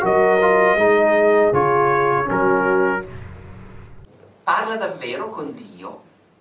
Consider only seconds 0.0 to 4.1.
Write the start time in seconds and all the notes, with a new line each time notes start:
0.00 F#3 F#4 A#4 D#5
0.41 F4
0.75 G#3 D#4 G#4
1.52 C#3 F4 C#5
2.25 F#3 C#4 F#4 A#4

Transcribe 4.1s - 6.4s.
parla davvero con Dio